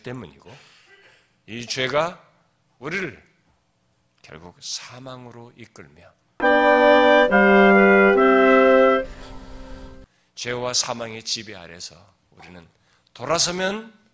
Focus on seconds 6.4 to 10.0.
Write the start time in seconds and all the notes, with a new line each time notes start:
6.40 B3 D4 D5 G5
7.29 G3 G4 C5 F5
7.74 B4
8.13 C4 C5 E5